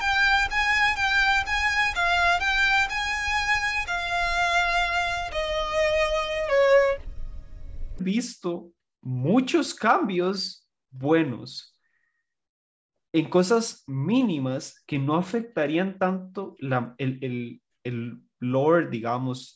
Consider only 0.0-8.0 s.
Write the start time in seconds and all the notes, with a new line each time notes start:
0.00 G5
0.51 G#5
0.96 G5
1.46 G#5
1.95 F5
2.40 G5
2.89 G#5
3.87 F5
5.31 D#5
6.48 C#5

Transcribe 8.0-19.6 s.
visto muchos cambios buenos en cosas mínimas que no afectarían tanto la- el, el, el lore, digamos,